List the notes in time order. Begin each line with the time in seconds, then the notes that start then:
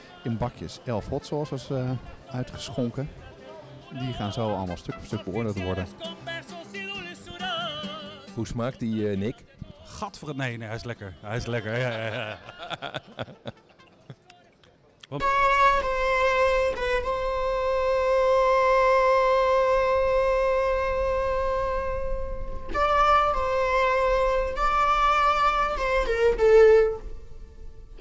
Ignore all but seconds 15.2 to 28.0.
15.20 C#5
15.82 C5
16.76 B4
17.03 C5
22.74 D5
23.33 C5
24.56 D5
25.77 C5
26.06 A#4
26.37 A4